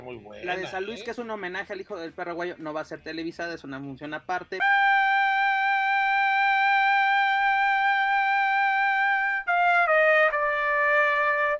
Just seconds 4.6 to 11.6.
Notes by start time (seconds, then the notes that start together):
4.60 G5
9.47 F5
9.87 D#5
10.32 D5